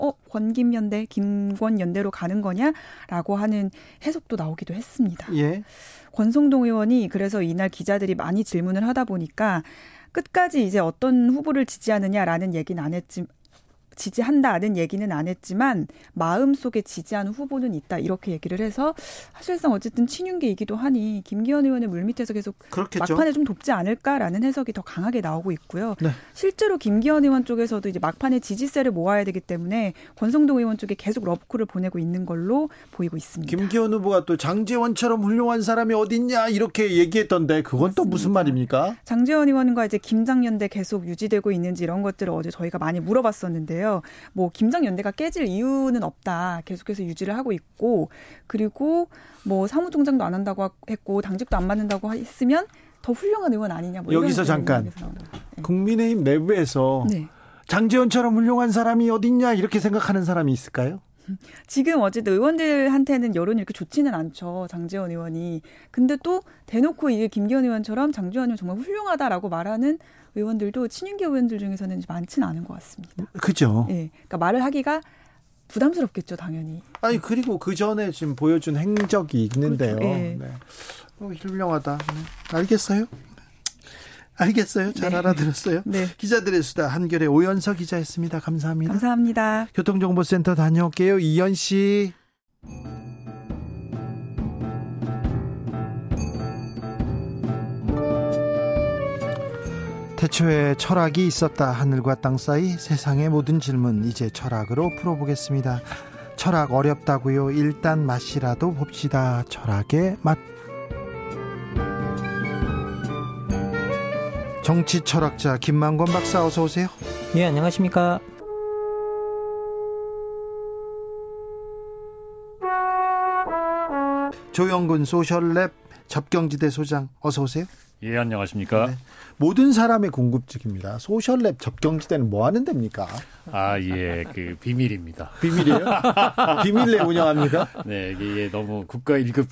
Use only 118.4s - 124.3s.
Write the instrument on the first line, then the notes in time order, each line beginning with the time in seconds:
trombone
118.40 G#4
122.61 F#4
123.48 E4
123.89 C#4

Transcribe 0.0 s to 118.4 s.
어 권김연대 김권연대로 가는 거냐라고 하는 해석도 나오기도 했습니다. 예. 권성동 의원이 그래서 이날 기자들이 많이 질문을 하다 보니까 끝까지 이제 어떤 후보를 지지하느냐라는 얘기는 안 했지 지지한다는 얘기는 안 했지만 마음속에 지지하는 후보는 있다 이렇게 얘기를 해서 사실상 어쨌든 친윤계이기도 하니 김기현 의원의 물밑에서 계속 그렇겠죠. 막판에 좀 돕지 않을까라는 해석이 더 강하게 나오고 있고요. 네. 실제로 김기현 의원 쪽에서도 이제 막판에 지지세를 모아야 되기 때문에 권성동 의원 쪽에 계속 러브콜을 보내고 있는 걸로 보이고 있습니다. 김기현 후보가 또 장재원처럼 훌륭한 사람이 어딨냐 이렇게 얘기했던데 그건 맞습니다. 또 무슨 말입니까? 장재원 의원과 이제 김장연대 계속 유지되고 있는지 이런 것들을 어제 저희가 많이 물어봤었는데요. 뭐 김장 연대가 깨질 이유는 없다. 계속해서 유지를 하고 있고 그리고 뭐 사무총장도 안 한다고 했고 당직도 안 받는다고 했으면 더 훌륭한 의원 아니냐. 뭐 여기서 잠깐 네. 국민의힘 내부에서 네. 장재원처럼 훌륭한 사람이 어딨냐 이렇게 생각하는 사람이 있을까요? 지금 어쨌든 의원들한테는 여론이 이렇게 좋지는 않죠. 장재원 의원이. 근데 또 대놓고 이게 김기현 의원처럼 장재원 의원 정말 훌륭하다라고 말하는 의원들도 친윤계 의원들 중에서는 많지는 않은 것 같습니다. 그죠. 예. 네, 그러니까 말을 하기가 부담스럽겠죠, 당연히. 아니 그리고 그 전에 지금 보여준 행적이 있는데요. 그렇죠. 네. 네. 어, 훌륭하다. 네. 알겠어요. 알겠어요. 잘 네. 알아들었어요. 네. 기자들의 수다 한결의 오연서 기자였습니다. 감사합니다. 감사합니다. 교통정보센터 다녀올게요. 이현 씨. 태초에 철학이 있었다. 하늘과 땅 사이 세상의 모든 질문 이제 철학으로 풀어보겠습니다. 철학 어렵다고요. 일단 맛이라도 봅시다. 철학의 맛. 정치 철학자 김만권 박사 어서 오세요. 예, 안녕하십니까?